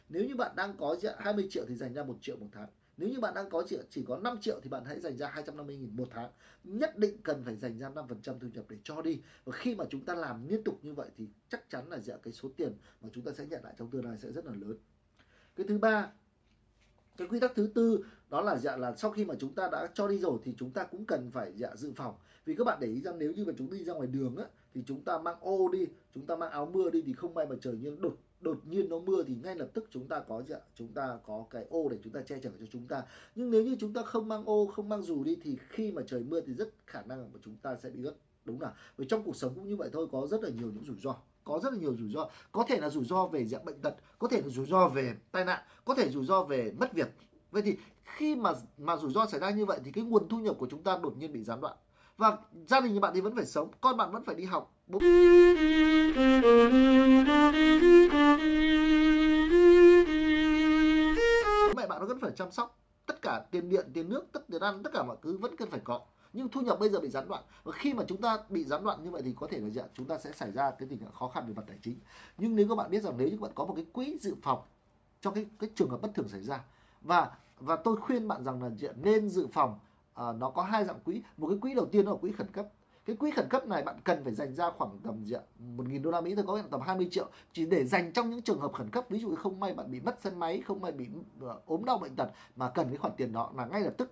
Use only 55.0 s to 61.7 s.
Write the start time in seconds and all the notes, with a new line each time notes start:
55.00 F4
55.55 D#4
56.15 C4
56.42 A#3
56.69 C4
57.25 D4
57.52 D#4
57.79 F4
58.11 D4
58.37 D#4
59.49 F4
60.05 D#4
61.16 A#4
61.43 G#4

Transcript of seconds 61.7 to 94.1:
mẹ bạn nó vẫn phải chăm sóc. Tất cả tiền điện, tiền nước, tất, tiền ăn, tất cả mọi thứ vẫn cần phải có. Nhưng thu nhập bây giờ bị gián đoạn. Và khi mà chúng ta bị gián đoạn như vậy thì có thể là dạ, chúng ta sẽ xảy ra cái tình trạng khó khăn về mặt tài chính. Nhưng nếu các bạn biết rằng nếu như các bạn có một cái quỹ dự phòng cho cái cái trường hợp bất thường xảy ra và và tôi khuyên bạn rằng là nên dự phòng à, nó có hai dạng quỹ. Một cái quỹ đầu tiên là quỹ khẩn cấp. Cái quỹ khẩn cấp này bạn cần phải dành ra khoảng tầm gì ạ một nghìn đô la mỹ thôi có tầm 20 triệu. Chỉ để dành trong những trường hợp khẩn cấp ví dụ không may bạn bị mất xe máy không may bị ờ, ốm đau bệnh tật mà cần cái khoản tiền đó là ngay lập tức